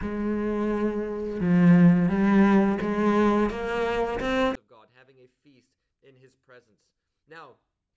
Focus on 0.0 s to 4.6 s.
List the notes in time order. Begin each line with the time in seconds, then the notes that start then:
0.01 G#3
1.40 F3
2.08 G3
2.81 G#3
3.49 A#3
4.20 C4